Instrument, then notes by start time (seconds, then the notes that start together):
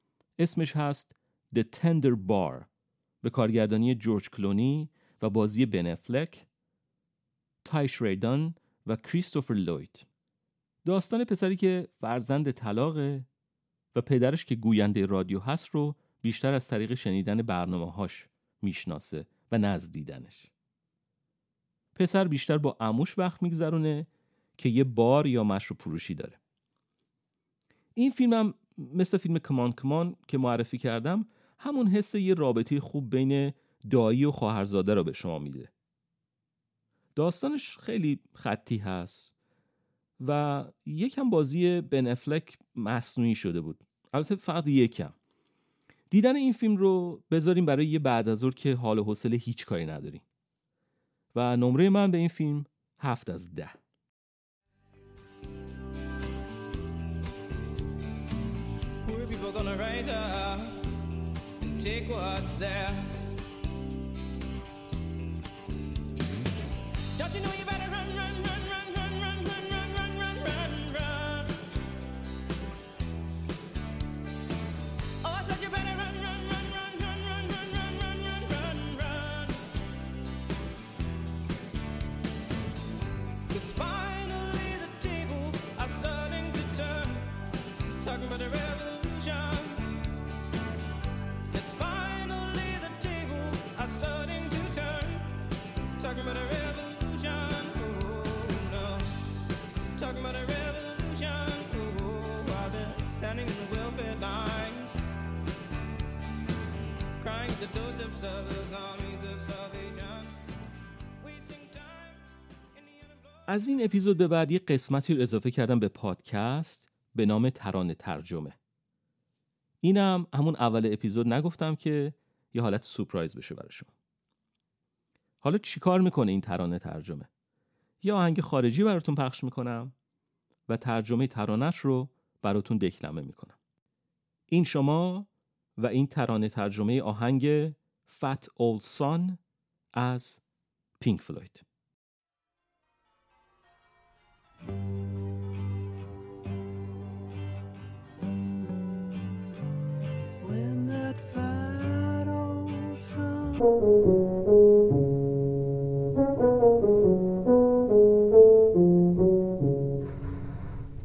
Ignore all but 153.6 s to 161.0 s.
tuba
153.60 A#3
153.80 G#3
154.04 F#3
154.46 G#3
154.90 C#3
156.16 C#4
156.39 B3
156.59 A#3
156.81 G#3
157.03 F#3
157.45 B3
157.88 G#3
158.31 A3
158.74 F3
159.18 F#3
159.60 C#3